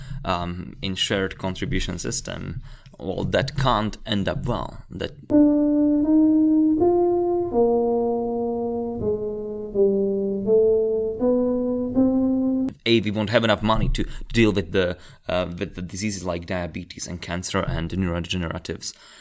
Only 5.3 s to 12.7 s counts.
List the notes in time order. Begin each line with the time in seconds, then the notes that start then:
5.30 D4
6.03 D#4
6.80 F4
7.52 A#3
9.00 G#3
9.73 G3
10.45 A3
11.20 B3
11.95 C4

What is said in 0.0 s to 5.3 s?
um, in shared contribution system, well, that can't end up well. That